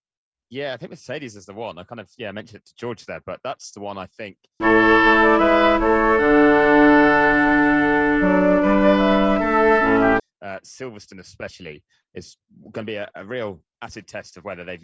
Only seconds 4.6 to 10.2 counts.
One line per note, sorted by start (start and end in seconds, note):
4.60 4.99 A2
4.60 6.18 E4
4.60 5.39 A4
4.60 5.21 C#5
5.04 5.39 A3
5.22 5.38 D5
5.38 5.79 G#3
5.38 5.79 B4
5.38 5.78 E5
5.79 6.19 A3
5.79 8.62 A4
5.79 6.18 C#5
6.18 8.19 D3
6.18 9.78 D4
6.18 8.18 F#5
8.20 8.60 F#3
8.20 8.98 D5
8.62 9.40 G3
8.62 9.39 B4
8.98 10.18 E5
9.39 9.80 A3
9.39 9.99 A4
9.79 10.20 A2
9.79 10.19 C#4
10.01 10.20 G4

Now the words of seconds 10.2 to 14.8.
uh, Silverstone especially is going to be a, a, real acid test of whether they've